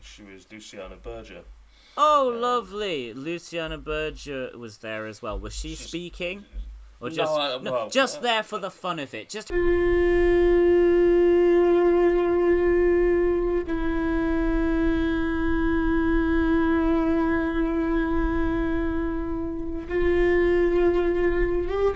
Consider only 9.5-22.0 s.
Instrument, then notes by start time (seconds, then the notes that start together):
viola
9.50 F4
13.67 E4
19.88 F4
21.68 G4